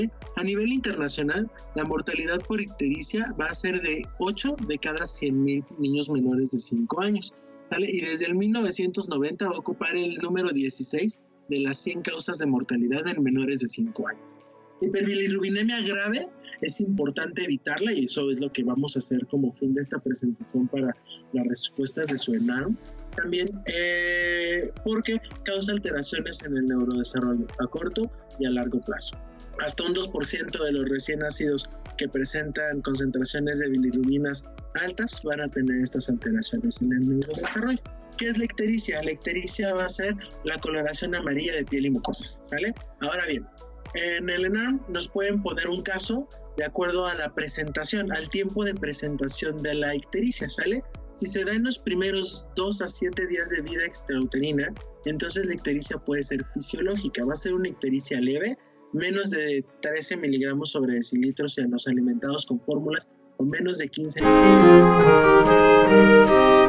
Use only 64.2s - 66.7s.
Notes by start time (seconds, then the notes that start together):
64.20 G#3 C4 D#4 G#4
64.40 G3
64.60 F3 F4
64.82 G#4
65.03 D#3 D#4 A#4
65.23 G4
65.43 G#3 G#4 C5
65.87 G3 A#4
66.26 C4 G4 D#5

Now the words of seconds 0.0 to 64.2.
A nivel internacional, la mortalidad por ictericia va a ser de 8 de cada 100.000 niños menores de 5 años. Y desde el 1990 va a ocupar el número 16 de las 100 causas de mortalidad en menores de 5 años. Hiperbilirrubinemia grave es importante evitarla y eso es lo que vamos a hacer como fin de esta presentación para las respuestas de su ENAM. También eh, porque causa alteraciones en el neurodesarrollo a corto y a largo plazo. Hasta un 2% de los recién nacidos que presentan concentraciones de bilirrubinas altas van a tener estas alteraciones en el neurodesarrollo. ¿Qué es la ictericia? La ictericia va a ser la coloración amarilla de piel y mucosas, ¿sale? Ahora bien, en el ENARM nos pueden poner un caso de acuerdo a la presentación, al tiempo de presentación de la ictericia, ¿sale? Si se da en los primeros 2 a 7 días de vida extrauterina, entonces la ictericia puede ser fisiológica, va a ser una ictericia leve, menos de 13 miligramos sobre decilitros en los alimentados con fórmulas o menos de 15